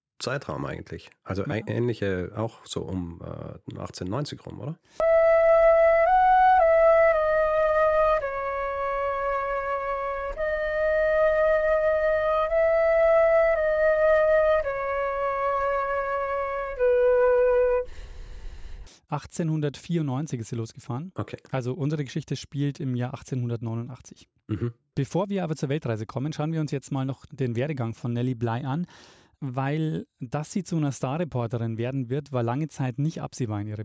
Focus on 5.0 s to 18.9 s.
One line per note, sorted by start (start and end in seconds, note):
5.00 6.06 E5
6.06 6.59 F#5
6.59 7.12 E5
7.12 8.19 D#5
8.20 10.34 C#5
10.35 12.49 D#5
12.49 13.55 E5
13.55 14.62 D#5
14.63 16.77 C#5
16.77 17.84 B4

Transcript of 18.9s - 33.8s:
1894 ist sie losgefahren. Okay. Also unsere Geschichte spielt im Jahr 1889. Mhm. Bevor wir aber zur Weltreise kommen, schauen wir uns jetzt mal noch den Werdegang von Nellie Bly an, weil dass sie zu einer Starreporterin werden wird, war lange Zeit nicht absehbar in ihrer